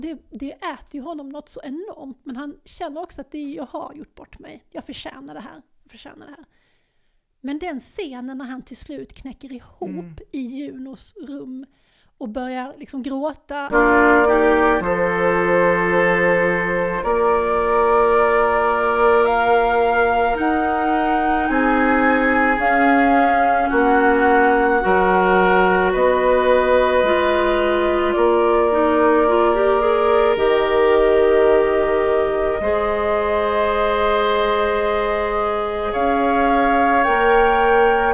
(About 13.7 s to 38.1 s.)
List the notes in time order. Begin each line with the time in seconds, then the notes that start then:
13.70 A#3 D4 F4 D5
14.26 D#4 G4
14.79 F3 F4 A4 C5
17.03 A#3 A#4 D5
19.24 F5
20.34 D#4 F#5
21.47 C4 G#4 G#5
22.57 C#4 F5
23.68 A#3 F#4 F#5
24.81 F#3 F#4 A#4
25.92 B3 B4 D#5
27.03 G#3 F4
28.12 A#3 A#4 D5
28.71 D#4
29.27 F4
29.54 G4
29.80 G#4
30.36 D#3 G4 D#5
32.60 G#3 G#4 C5
35.92 C#4 C#5 F5
37.03 A#3 A#4 G5